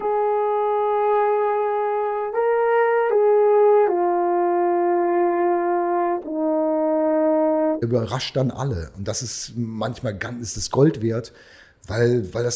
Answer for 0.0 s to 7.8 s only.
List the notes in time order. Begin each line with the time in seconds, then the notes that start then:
0.00 G#4
2.33 A#4
3.10 G#4
3.87 F4
6.24 D#4